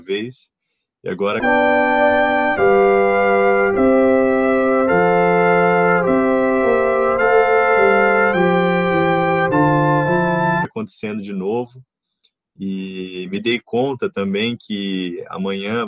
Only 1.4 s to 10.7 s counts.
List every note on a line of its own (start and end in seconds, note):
1.40 2.55 B3
1.40 2.57 D4
1.40 2.57 D5
1.40 2.57 G5
2.57 3.72 G3
2.57 4.87 G4
2.57 3.72 B4
2.57 3.72 F5
3.73 4.90 C4
3.73 10.65 C5
3.73 4.88 E5
4.87 6.05 F3
4.87 6.02 A4
4.87 6.03 F5
6.02 6.62 C4
6.02 7.17 G4
6.02 7.18 E5
6.62 7.19 A#3
7.18 7.77 A3
7.18 8.35 A4
7.18 8.33 F5
7.77 8.33 G3
8.33 8.90 F3
8.33 9.51 G4
8.33 9.48 G5
8.91 9.48 E3
9.49 10.07 D3
9.49 10.06 F4
9.49 10.65 A5
10.06 10.64 F3
10.06 10.64 E4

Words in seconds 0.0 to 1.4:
vez, e agora